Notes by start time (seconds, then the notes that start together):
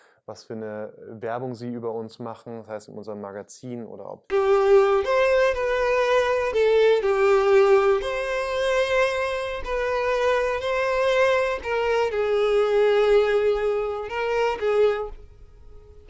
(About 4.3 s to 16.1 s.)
4.30 G4
5.04 C5
5.54 B4
6.52 A4
7.02 G4
8.01 C5
9.64 B4
10.60 C5
11.63 A#4
12.11 G#4
14.09 A#4
14.59 G#4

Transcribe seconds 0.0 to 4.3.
was für eine Werbung sie über uns machen, das heißt in unserem Magazin oder ob